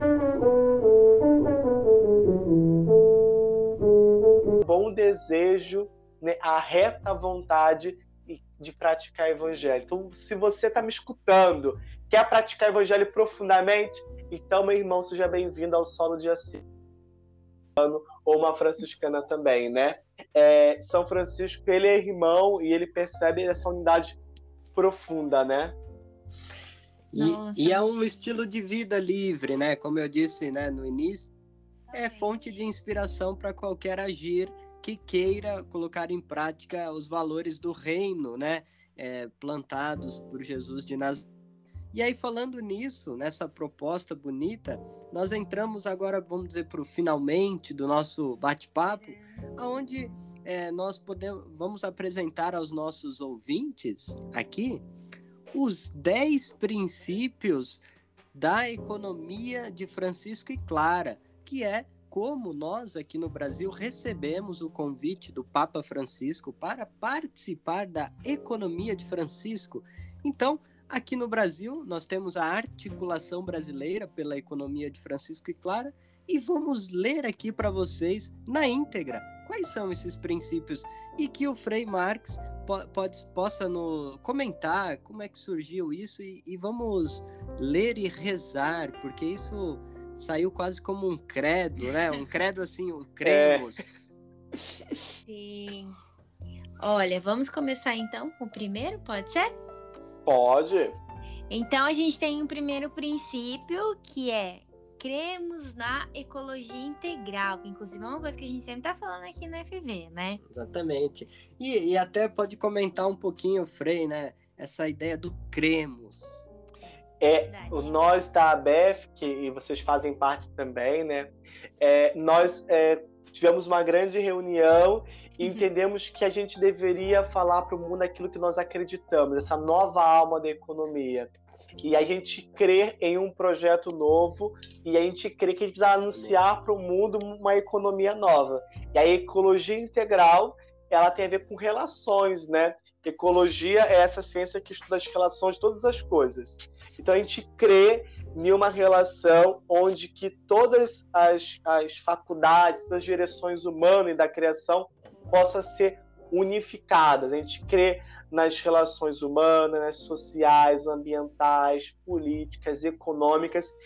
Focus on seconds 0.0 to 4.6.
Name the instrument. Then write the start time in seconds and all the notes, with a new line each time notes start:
tuba
0.00 D4
0.18 C#4
0.41 B3
0.81 A3
1.20 D4
1.45 C#4
1.63 B3
1.83 A3
2.02 G#3
2.26 F#3
2.46 E3
2.86 A3
3.80 G#3
4.21 A3
4.46 G#3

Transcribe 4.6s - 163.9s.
bom desejo, né, a reta vontade de praticar evangelho. Então, se você está me escutando, quer praticar evangelho profundamente, então, meu irmão, seja bem-vindo ao solo de Assis ou uma franciscana também, né? É, São Francisco, ele é irmão e ele percebe essa unidade profunda, né? E, e, é um estilo de vida livre, né? Como eu disse né, no início, é fonte de inspiração para qualquer agir que queira colocar em prática os valores do reino, né? É, plantados por Jesus de Nazaré. E aí, falando nisso, nessa proposta bonita, nós entramos agora, vamos dizer, para o finalmente do nosso bate-papo, aonde é, nós podemos, vamos apresentar aos nossos ouvintes aqui os 10 princípios da economia de Francisco e Clara, que é como nós aqui no Brasil recebemos o convite do Papa Francisco para participar da economia de Francisco. Então, aqui no Brasil, nós temos a articulação brasileira pela economia de Francisco e Clara e vamos ler aqui para vocês na íntegra quais são esses princípios e que o Frei Marx pode, possa no, comentar como é que surgiu isso e, e, vamos ler e rezar, porque isso saiu quase como um credo, né? Um credo assim, o cremos. É. Sim. Olha, vamos começar então com o primeiro, pode ser? Pode. Então a gente tem um primeiro princípio que é cremos na ecologia integral, que inclusive é uma coisa que a gente sempre está falando aqui no FV, né? Exatamente. E, e até pode comentar um pouquinho, Frei, né? Essa ideia do cremos. É, o nós da ABEF, que vocês fazem parte também, né? É, nós é, tivemos uma grande reunião e entendemos que a gente deveria falar para o mundo aquilo que nós acreditamos, essa nova alma da economia e a gente crê em um projeto novo e a gente crê que a gente precisa anunciar para o mundo uma economia nova. E a ecologia integral, ela tem a ver com relações, né? Ecologia é essa ciência que estuda as relações de todas as coisas. Então a gente crê em uma relação onde que todas as, as faculdades, todas as direções humanas e da criação possam ser unificadas. A gente crê nas relações humanas, sociais, ambientais, políticas, econômicas